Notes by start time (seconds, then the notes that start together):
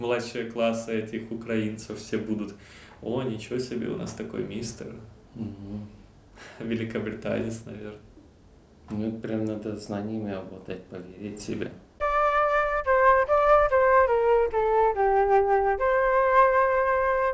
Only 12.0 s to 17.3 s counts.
12.00 D5
12.85 C5
13.27 D5
13.70 C5
14.07 A#4
14.52 A4
14.95 G4
15.78 C5